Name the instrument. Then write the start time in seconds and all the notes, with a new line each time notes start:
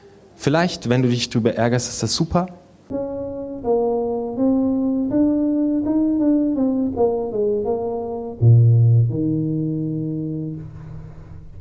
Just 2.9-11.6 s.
tuba
2.90 C#4
3.64 A#3
4.36 C4
5.10 D4
5.85 D#4
6.19 D4
6.55 C4
6.96 A#3
7.32 G#3
7.64 A#3
8.40 A#2
9.09 D#3